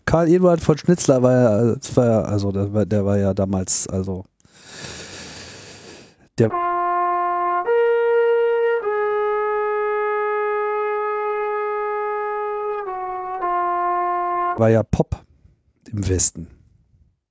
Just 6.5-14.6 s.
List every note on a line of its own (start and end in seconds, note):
6.50 7.65 F4
7.65 8.80 A#4
8.82 12.86 G#4
12.86 13.41 F#4
13.41 14.56 F4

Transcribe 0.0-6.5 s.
Karl Eduard von Schnitzler war ja, war ja also der war, der war ja damals, also der